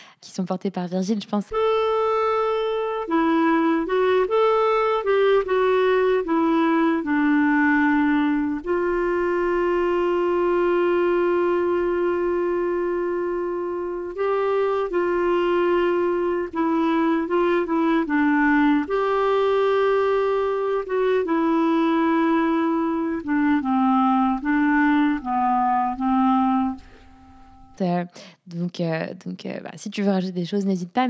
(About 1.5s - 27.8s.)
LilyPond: \new Staff \with { instrumentName = "clarinet" } { \time 4/4 \tempo 4 = 76 a'2 e'4 fis'8 a'8~ | a'8 g'8 fis'4 e'4 d'4~ | d'4 f'2.~ | f'1 |
g'4 f'2 e'4 | f'8 e'8 d'4 g'2~ | g'8 fis'8 e'2~ e'8 d'8 | c'4 d'4 b4 c'4 | }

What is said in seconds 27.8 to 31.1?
Euh, donc, euh, donc bah, si tu veux rajouter des choses, n'hésite pas.